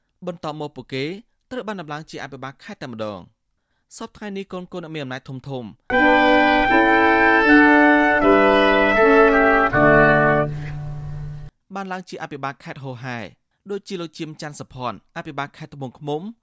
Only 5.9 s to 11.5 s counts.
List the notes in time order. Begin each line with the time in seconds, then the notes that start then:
5.90 B3 D4 B4 G5
6.68 C#4 E4 A4
7.43 D4 F#5
8.21 G3 B4 E5
8.93 A3 C#4 A4
9.31 G4
9.71 D3 A3 F#4 D5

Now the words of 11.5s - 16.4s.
បានឡើងជាអភិបាលខេត្តហោហែដូចជាលោកជឹមច័ន្ទសផនអភិបាលខេត្តត្បូងឃ្មុំ